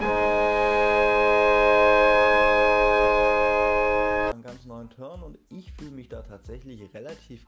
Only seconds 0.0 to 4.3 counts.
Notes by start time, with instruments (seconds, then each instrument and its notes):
0.00 double bass G#3, trombone D#4, viola C5, oboe G#5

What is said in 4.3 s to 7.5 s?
einen ganz neuen Turn und ich fühle mich da tatsächlich relativ